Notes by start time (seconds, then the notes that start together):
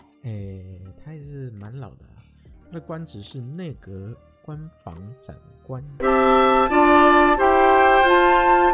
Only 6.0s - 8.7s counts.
6.00 C4 G4 E5 A5
6.69 D4 F4 D5
7.36 E4 G4 C5 G5
8.01 F4
8.08 A5